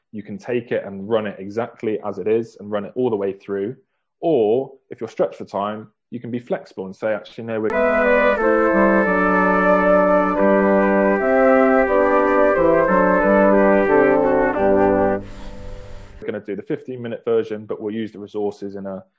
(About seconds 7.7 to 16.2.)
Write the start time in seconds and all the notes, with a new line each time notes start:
7.70 G#3 B3 B4 E5
8.04 D5
8.37 A3 E4 A4 C5
8.72 G3
9.04 F#3 D4 D5
10.35 G3 G4 B4
11.19 C4 E5
11.86 B3 D4 D5
12.55 E3 E4 C5
12.87 F#3 D4 A4
13.20 G3 B4
13.52 G4
13.86 D3 C4 A4
14.23 F#4
14.53 G2 B3 D4 G4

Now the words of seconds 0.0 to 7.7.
You can take it and run it exactly as it is and run it all the way through. Or if you're stretched for time you can be flexible and say, actually, no, we're